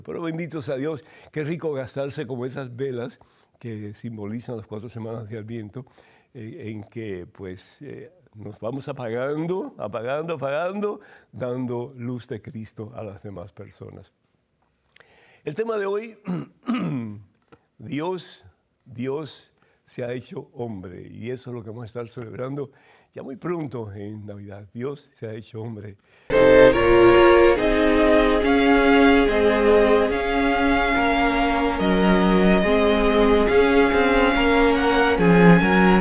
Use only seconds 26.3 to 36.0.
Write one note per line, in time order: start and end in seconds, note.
26.30 26.73 C3
26.30 26.74 D#4
26.30 26.72 A4
26.30 26.73 C5
26.72 27.15 A#2
26.72 27.56 F4
26.72 27.55 A#4
26.72 27.57 C#5
27.16 27.58 A#3
27.55 28.42 C4
27.55 28.40 D#4
27.55 30.93 G#4
27.55 28.43 D#5
28.42 29.26 C#4
28.42 29.28 C#4
28.42 29.27 F5
29.26 30.10 G#3
29.26 30.10 C4
29.26 30.10 D#5
30.10 30.94 C#4
30.10 32.65 C#4
30.10 31.79 F5
30.94 31.79 A#3
30.94 32.63 A#4
31.79 32.62 F#3
31.79 33.47 D#5
32.62 33.47 G#3
32.62 33.49 C4
32.62 34.32 G#4
33.47 33.91 C#4
33.47 36.01 C#4
33.47 34.74 F5
33.92 34.35 C4
34.35 35.18 A#3
34.35 35.18 A#4
34.75 35.17 F#5
35.18 35.60 F3
35.18 35.61 G#4
35.18 36.01 G#5
35.61 36.01 F#3
35.61 36.01 A#4